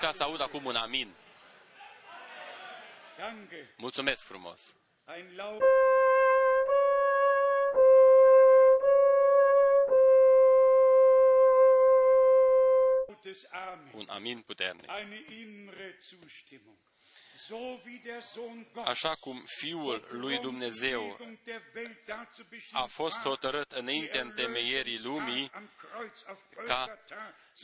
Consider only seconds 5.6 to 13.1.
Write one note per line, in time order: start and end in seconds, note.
5.60 6.66 C5
6.66 7.73 C#5
7.74 8.80 C5
8.80 9.87 C#5
9.89 13.09 C5